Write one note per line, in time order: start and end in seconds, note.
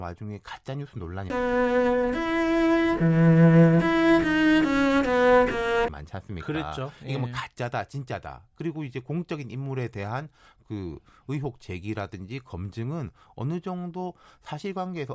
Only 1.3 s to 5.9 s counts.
1.30 2.13 B3
2.13 2.97 E4
2.99 3.80 E3
3.80 4.22 E4
4.23 4.63 D#4
4.63 5.04 C#4
5.04 5.46 B3
5.50 5.88 A#3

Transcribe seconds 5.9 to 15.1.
많지 않습니까? 그렇죠. 이게 뭐 예. 뭐 가짜다, 진짜다. 그리고 이제 공적인 인물에 대한 그 의혹 제기라든지 검증은 어느 정도 사실관계에서